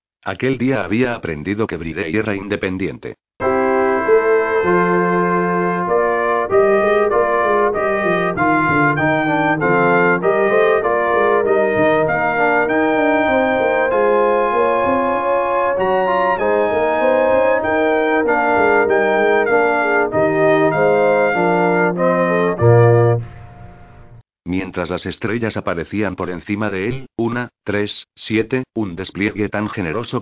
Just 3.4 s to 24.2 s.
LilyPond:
<<
  \new Staff \with { instrumentName = "trumpet" } { \time 4/4 \tempo 4 = 97 c''1 | d''4 dis''4 d''4 dis''4 | f''4 g''4 f''4 dis''4 | d''4 dis''4 f''4 g''4~ |
g''4 gis''2. | ais''4 gis''2 g''4 | f''4 g''4 f''4 dis''4 | f''2 dis''4 d''4 | }
  \new Staff \with { instrumentName = "horn" } { \time 4/4 g'4 a'2. | ais'1~ | ais'2 a'4 ais'8 c''8 | ais'1 |
c''2 cis''2~ | cis''4 c''8 ais'8 c''4 ais'4~ | ais'2~ ais'8 gis'8 g'4 | c''4 ais'4 c''8 a'8 f'4 | }
  \new Staff \with { instrumentName = "trombone" } { \time 4/4 e'2 f'2~ | f'4 g'4 f'4 g'4 | f'4 dis'8 d'8 c'4 g'4 | f'4 dis'4. d'8 dis'4~ |
dis'4 f'2. | fis'8 f'8 dis'2. | d'4 dis'4 d'4 dis'4~ | dis'4 d'4 c'4 ais4 | }
  \new Staff \with { instrumentName = "tuba" } { \time 4/4 c'4 a4 f2 | ais4 g8 gis8 ais8 gis8 g8 f8 | dis8 d8 dis4 f4 g8 a8 | ais8 gis8 g8 dis8 ais4 dis'8 d'8 |
c'8 ais8 gis4 ais8 c'8 cis'4 | fis4 gis8 ais8 b8 cis'8 dis'4 | ais8 gis8 g8 gis8 ais4 dis4 | gis4 f2 ais,4 | }
>>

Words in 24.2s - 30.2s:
Mientras las estrellas aparecían por encima de él, una, tres, siete, un despliegue tan generoso